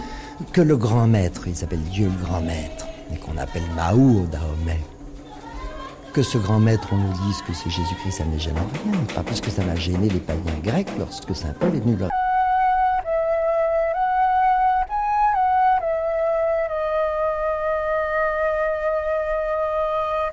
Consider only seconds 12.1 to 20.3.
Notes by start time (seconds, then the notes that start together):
12.10 F#5
13.04 E5
13.93 F#5
14.89 G#5
15.34 F#5
15.79 E5
16.68 D#5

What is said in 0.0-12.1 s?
que le grand maître, il s'appelle Dieu le grand maître, et qu'on appelle Mao Dahomey. Que ce grand maître, on nous dise que c'est Jésus-Christ, ça ne gêne en rien. Pas plus que ça n'a gêné les païens grecs lorsque Saint Paul est venu leur